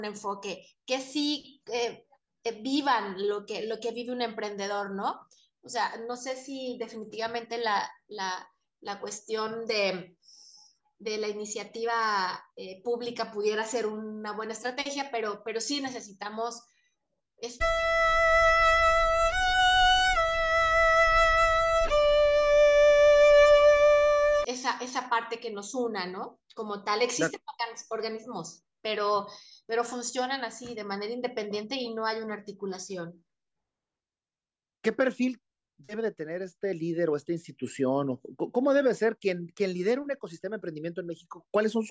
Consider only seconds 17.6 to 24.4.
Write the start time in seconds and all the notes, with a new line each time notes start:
17.60 E5
19.31 F#5
20.15 E5
21.89 D5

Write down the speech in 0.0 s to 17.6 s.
enfoque, que sí eh, vivan lo que, lo que vive un emprendedor, ¿no? O sea, no sé si definitivamente la, la, la cuestión de, de, la iniciativa eh, pública pudiera ser una buena estrategia, pero, pero sí necesitamos es,